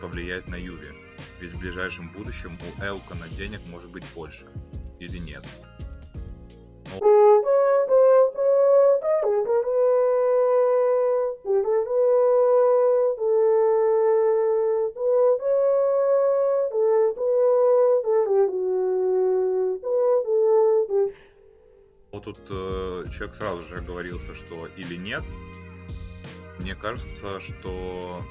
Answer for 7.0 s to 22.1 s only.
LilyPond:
\new Staff \with { instrumentName = "horn" } { \time 4/4 \tempo 4 = 136 gis'4 cis''4 c''4 cis''4~ | cis''8 dis''8 gis'8 ais'8 b'2~ | b'2 g'8 a'8 b'4~ | b'2 a'2~ |
a'2 b'4 cis''4~ | cis''2 a'4 b'4~ | b'4 a'8 g'8 fis'2~ | fis'4 b'4 a'4. g'8 | }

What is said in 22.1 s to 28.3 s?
вот тут э, человек сразу же оговорился, что или нет, мне кажется, что